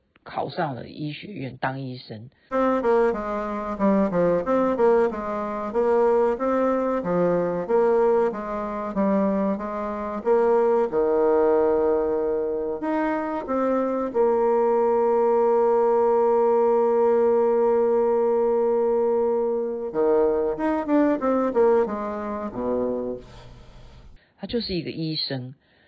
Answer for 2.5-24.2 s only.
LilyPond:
\new Staff \with { instrumentName = "bassoon" } { \time 4/4 \tempo 4 = 93 c'8 ais8 gis4 g8 f8 c'8 ais8 | gis4 ais4 c'4 f4 | ais4 gis4 g4 gis4 | ais4 dis2. |
dis'4 c'4 ais2~ | ais1~ | ais2. dis4 | dis'8 d'8 c'8 ais8 gis4 b,4 | }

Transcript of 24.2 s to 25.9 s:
他就是一个医生。